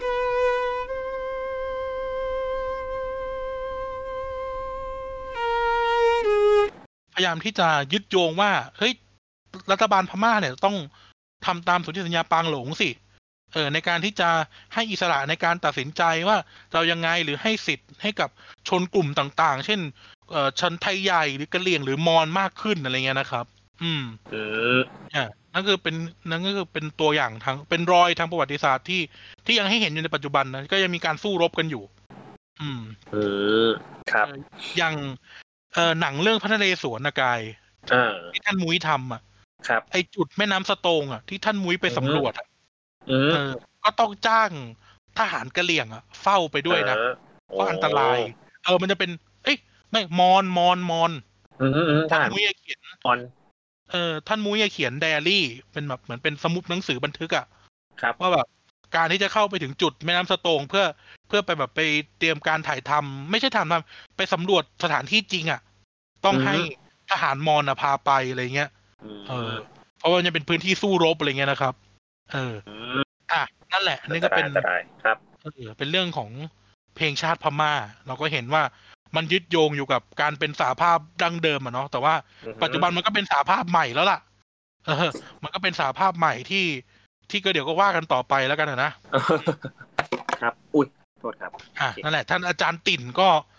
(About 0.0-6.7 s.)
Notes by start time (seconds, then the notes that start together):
0.00 B4
0.87 C5
5.34 A#4
6.24 G#4